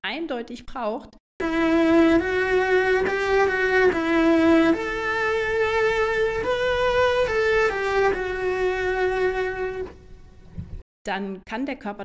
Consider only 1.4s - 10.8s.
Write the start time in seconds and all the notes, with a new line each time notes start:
1.40 E4
2.20 F#4
3.07 G4
3.47 F#4
3.92 E4
4.73 A4
6.43 B4
7.27 A4
7.70 G4
8.13 F#4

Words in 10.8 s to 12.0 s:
dann kann der Körper